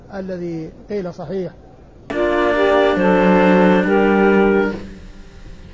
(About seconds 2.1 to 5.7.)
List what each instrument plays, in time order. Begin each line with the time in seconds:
2.10 cello A#3 D4, saxophone F4, clarinet D5
2.53 saxophone G4
2.96 cello F#3, saxophone A4, clarinet C5
3.83 cello G3, saxophone G4, clarinet A#4